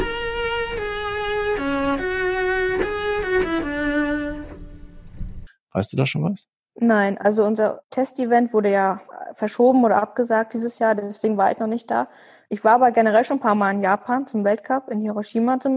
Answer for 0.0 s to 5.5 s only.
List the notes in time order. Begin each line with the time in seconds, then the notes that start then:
0.00 A#4
0.77 G#4
1.57 C#4
1.98 F#4
2.82 G#4
3.22 F#4
3.43 E4
3.62 D4